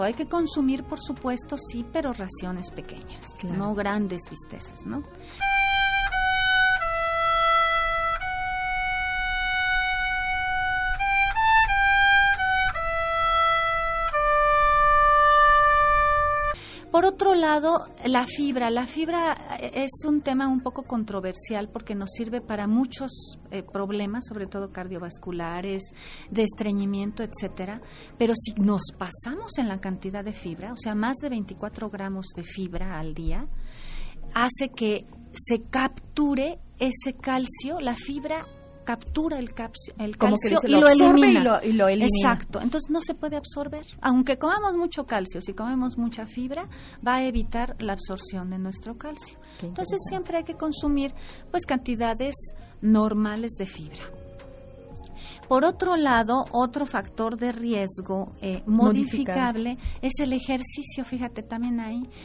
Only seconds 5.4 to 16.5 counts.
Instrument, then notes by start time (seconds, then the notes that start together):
oboe
5.40 G5
6.11 F#5
6.80 E5
8.20 F#5
10.98 G5
11.34 A5
11.68 G5
12.37 F#5
12.74 E5
14.12 D5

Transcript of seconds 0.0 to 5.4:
Hay que consumir, por supuesto, sí, pero raciones pequeñas, no grandes visteces, ¿no?